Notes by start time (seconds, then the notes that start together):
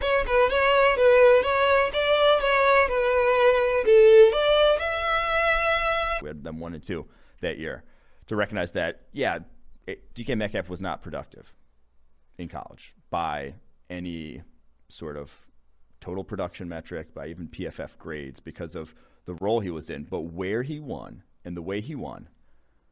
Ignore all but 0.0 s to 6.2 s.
0.01 C#5
0.26 B4
0.50 C#5
0.96 B4
1.42 C#5
1.93 D5
2.40 C#5
2.88 B4
3.85 A4
4.32 D5
4.79 E5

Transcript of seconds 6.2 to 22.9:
We had them one and two that year to recognize that, yeah, it, DK Metcalf was not productive in college by any sort of total production metric, by even PFF grades because of the role he was in. But where he won and the way he won